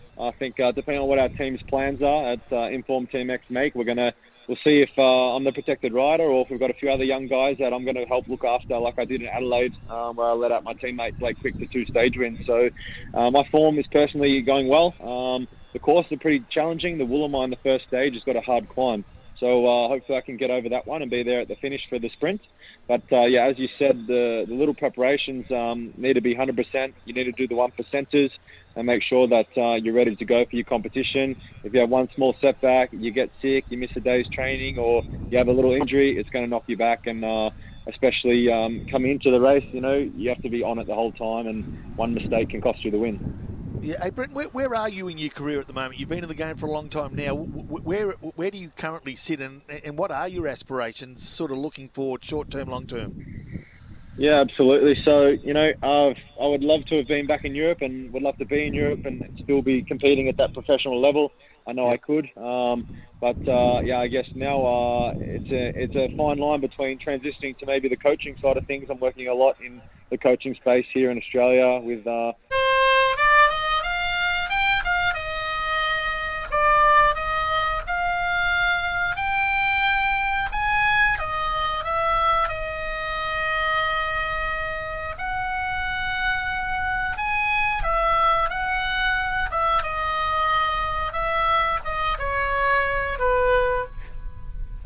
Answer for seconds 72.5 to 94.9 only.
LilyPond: \new Staff \with { instrumentName = "oboe" } { \time 4/4 \tempo 4 = 90 c''4 d''8 dis''8 f''4 g''8 f''8 | dis''2 d''4 dis''4 | f''2 g''2 | gis''4 dis''4 e''4 dis''4~ |
dis''2. fis''4~ | fis''2 gis''4 e''4 | fis''4. e''8 dis''2 | e''4 dis''8 cis''4. b'4 | }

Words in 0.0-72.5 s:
I think uh, depending on what our team's plans are at uh, InForm TMX Make, we're gonna we'll see if uh, I'm the protected rider or if we've got a few other young guys that I'm going to help look after, like I did in Adelaide, um, where I let out my teammate Blake Quick to two stage wins. So uh, my form is personally going well. Um, the course is pretty challenging. The Woolamai, the first stage, has got a hard climb. So uh, hopefully I can get over that one and be there at the finish for the sprint. But uh, yeah, as you said, the, the little preparations um, need to be 100%. You need to do the one percenters and make sure that uh, you're ready to go for your competition. If you have one small setback, you get sick, you miss a day's training, or you have a little injury, it's going to knock you back. And uh, especially um, coming into the race, you know, you have to be on it the whole time, and one mistake can cost you the win. Yeah, hey Brent, where, where, are you in your career at the moment? You've been in the game for a long time now. Where where do you currently sit, and, and what are your aspirations, sort of looking forward, short term, long term? Yeah, absolutely. So, you know, I've, I would love to have been back in Europe and would love to be in Europe and still be competing at that professional level. I know I could, um, but uh, yeah, I guess now uh, it's a it's a fine line between transitioning to maybe the coaching side of things. I'm working a lot in the coaching space here in Australia with uh,